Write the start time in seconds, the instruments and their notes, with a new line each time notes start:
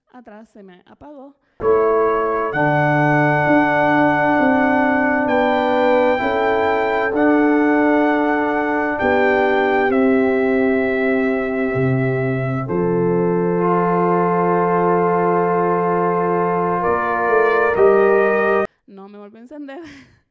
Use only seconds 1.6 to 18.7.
1.60 tuba A3, trombone E4, horn A4, trumpet C#5
2.52 tuba D3, trombone D4, trumpet F#5
3.46 tuba D4
4.39 tuba C4
5.26 tuba B3, horn B4, trumpet G5
6.18 tuba C#4, trombone E4, horn A4
7.12 tuba D4, trombone D4, trumpet F#5
8.98 tuba B3, horn G4, trumpet G5
9.88 tuba C4, trombone C4, trumpet E5
11.74 tuba C3
12.67 tuba F3, horn A4, trumpet C5
13.57 trombone F4
16.80 tuba A#3, horn A#4, trumpet D5
17.27 tuba A3
17.75 tuba G3, trombone G4, trumpet D#5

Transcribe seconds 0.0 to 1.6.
atrás se me apagó,